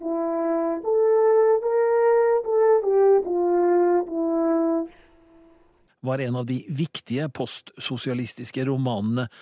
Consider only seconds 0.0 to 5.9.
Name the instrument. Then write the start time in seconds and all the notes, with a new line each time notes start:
horn
0.00 E4
0.84 A4
1.62 A#4
2.44 A4
2.82 G4
3.25 F4
4.06 E4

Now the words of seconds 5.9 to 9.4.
var en av de viktige postsosialistiske romanene